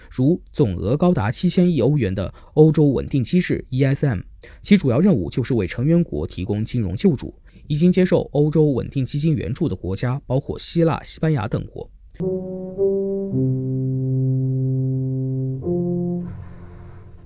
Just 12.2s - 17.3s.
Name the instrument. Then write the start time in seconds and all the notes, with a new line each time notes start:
tuba
12.20 F#3
12.77 G3
13.31 C3
15.64 F3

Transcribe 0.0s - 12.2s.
如总额高达七千亿欧元的欧洲稳定机制 （ESM），其主要任务就是为成员国提供金融救助。已经接受欧洲稳定基金援助的国家包括希腊、西班牙等国。